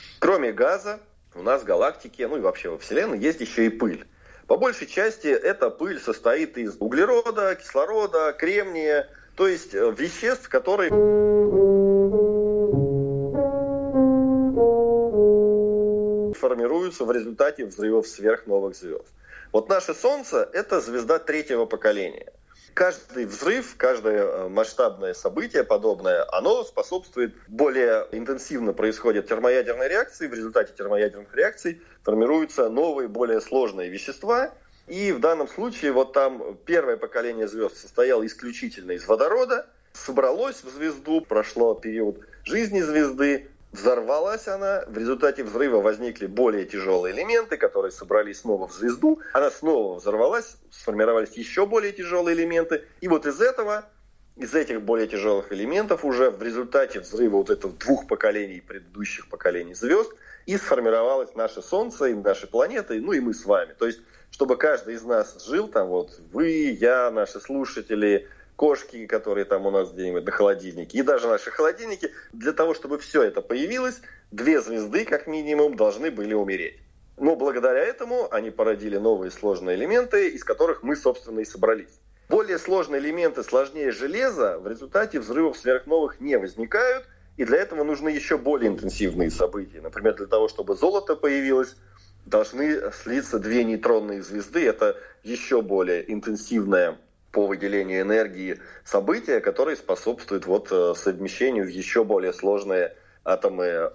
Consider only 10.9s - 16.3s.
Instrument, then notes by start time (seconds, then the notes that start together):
tuba
10.90 G#3
11.51 G3
12.10 G#3
12.72 C#3
13.33 C#4
13.92 C4
14.56 A#3
15.11 G#3